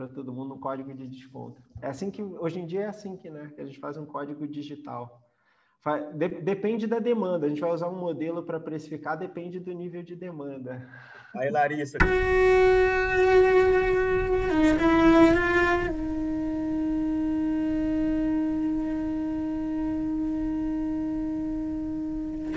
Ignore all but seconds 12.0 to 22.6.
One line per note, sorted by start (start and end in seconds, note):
12.00 14.49 F#4
14.49 14.77 D#4
14.78 15.34 E4
15.34 15.88 F4
15.88 22.55 D#4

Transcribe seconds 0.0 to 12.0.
para todo mundo, um código de desconto. É assim que hoje em dia é assim que, né, que a gente faz um código digital. Depende da demanda. A gente vai usar um modelo para precificar, depende do nível de demanda. Aí, Larissa,